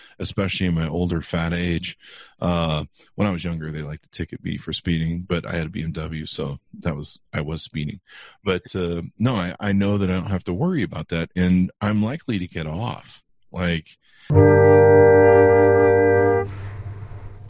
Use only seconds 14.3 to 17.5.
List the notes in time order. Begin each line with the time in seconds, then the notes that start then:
14.30 G2 A#3 D4 G4